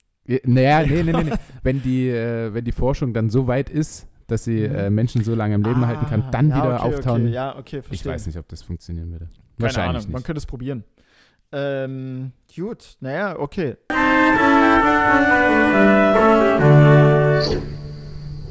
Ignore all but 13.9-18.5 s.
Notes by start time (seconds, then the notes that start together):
13.90 C4 D#4 C5 A5
14.35 C#4 E4 A4
14.60 G5
14.80 D4 F#5
15.07 C#4
15.28 B3 B4
15.47 A3
15.71 G3 E5
16.15 A3 C#4 A4
16.40 G4
16.58 D3 A3 F#4 D5